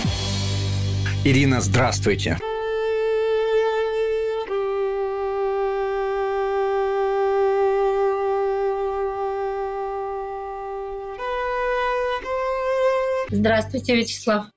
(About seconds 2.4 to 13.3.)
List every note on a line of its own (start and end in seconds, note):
2.40 4.47 A4
4.48 11.17 G4
11.17 12.21 B4
12.23 13.27 C5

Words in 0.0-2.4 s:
Ирина, здравствуйте.